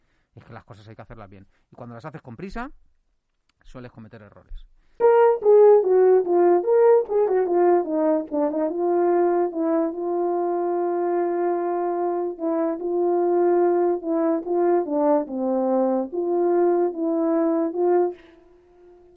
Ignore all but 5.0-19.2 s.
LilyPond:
\new Staff \with { instrumentName = "horn" } { \time 4/4 \tempo 4 = 146 ais'4 gis'4 fis'4 f'4 | ais'4 gis'8 fis'8 f'4 dis'4 | d'8 dis'8 f'2 e'4 | f'1~ |
f'2 e'4 f'4~ | f'2 e'4 f'4 | d'4 c'2 f'4~ | f'4 e'2 f'4 | }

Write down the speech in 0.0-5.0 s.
es que las cosas hay que hacerlas bien. Y cuando las haces con prisa, sueles cometer errores.